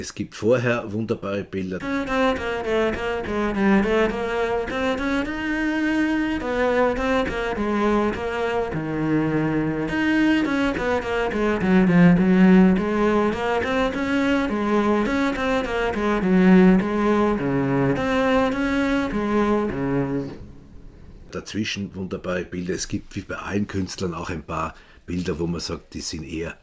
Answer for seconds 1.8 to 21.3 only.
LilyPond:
\new Staff \with { instrumentName = "cello" } { \time 4/4 \tempo 4 = 104 cis'8 c'8 ais8 a8 ais8 gis8 g8 a8 | ais4 c'8 cis'8 dis'2 | b4 c'8 ais8 gis4 ais4 | dis2 dis'4 cis'8 b8 |
ais8 gis8 fis8 f8 fis4 gis4 | ais8 c'8 cis'4 gis4 cis'8 c'8 | ais8 gis8 fis4 gis4 cis4 | c'4 cis'4 gis4 cis4 | }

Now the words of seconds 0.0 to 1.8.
es gibt vorher wunderbare Bilder,